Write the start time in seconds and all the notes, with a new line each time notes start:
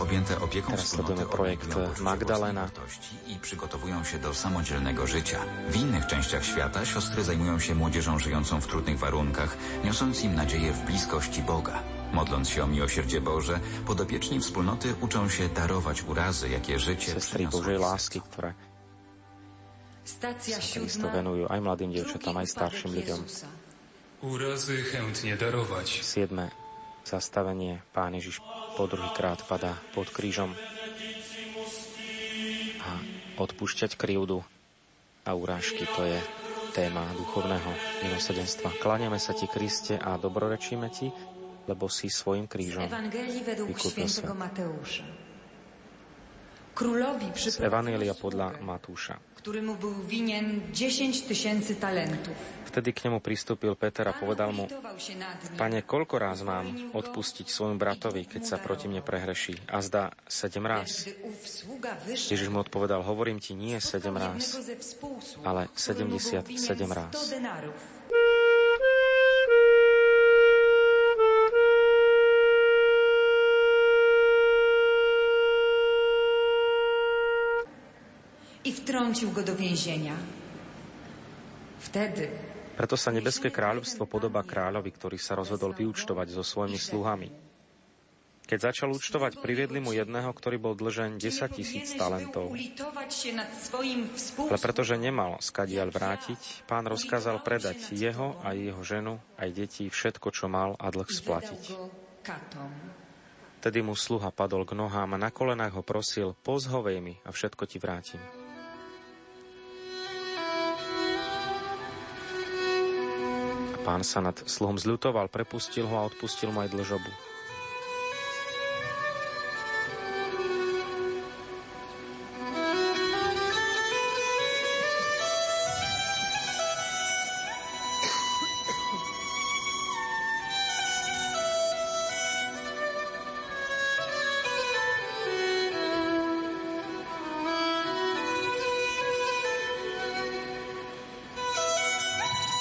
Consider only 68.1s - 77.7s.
68.10 A#4
68.79 C5
69.47 A#4
71.16 A4
71.51 A#4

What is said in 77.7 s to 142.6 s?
I wtrącił go do więzienia. Wtedy Preto sa nebeské kráľovstvo podobá kráľovi, ktorý sa rozhodol vyúčtovať so svojimi sluhami. Keď začal účtovať, priviedli mu jedného, ktorý bol dlžen 10 tisíc talentov. Ale pretože nemal skadiaľ vrátiť, pán rozkázal predať jeho a jeho ženu, aj deti, všetko, čo mal a dlh splatiť. Tedy mu sluha padol k nohám a na kolenách ho prosil, pozhovej mi a všetko ti vrátim. Pán sa nad sluhom zľutoval, prepustil ho a odpustil mu aj dlžobu.